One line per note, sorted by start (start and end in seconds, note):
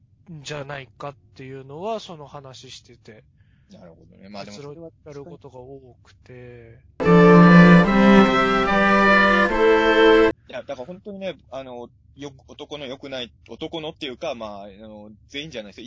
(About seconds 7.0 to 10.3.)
7.00 7.87 D3
7.00 7.84 F3
7.00 7.41 A4
7.00 7.86 D5
7.45 7.84 B4
7.84 8.67 C3
7.84 8.25 G3
7.84 8.66 C5
7.84 8.66 E5
8.26 9.08 G4
8.66 9.48 G3
8.66 9.50 B4
8.66 9.48 D5
9.09 9.50 F4
9.48 10.30 A3
9.48 10.31 E4
9.48 10.31 A4
9.48 10.31 C5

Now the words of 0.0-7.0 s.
じゃないかっていうのは、その話してて。なるほどね。まあでも結論それはやることが多くて。